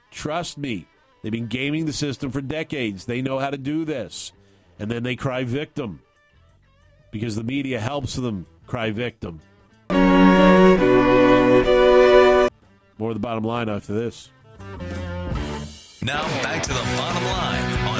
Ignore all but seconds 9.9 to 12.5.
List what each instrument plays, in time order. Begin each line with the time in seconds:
9.90 cello F#3, viola C#4, violin A#4 C#5
10.36 viola D4
10.55 viola F#4
10.77 cello B2, viola D4, violin F#4 B4
11.63 cello B3, viola F#4, violin B4 D5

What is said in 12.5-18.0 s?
More of the bottom line after this. Now back to the bottom line